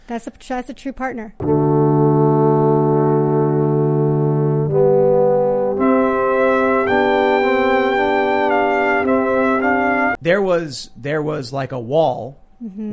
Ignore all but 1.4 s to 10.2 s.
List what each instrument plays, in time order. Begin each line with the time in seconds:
1.40 tuba D3, trombone A3, horn F#4, trumpet D5
4.67 tuba G3, trombone B3, horn G4
5.76 trombone C4, tuba C4, trumpet E5
6.86 tuba B3, trombone D4, trumpet G5
7.41 trombone C4
7.96 trombone D4
8.50 trumpet F5
9.02 tuba C4, trombone C4, trumpet E5
9.59 trombone D4, trumpet F5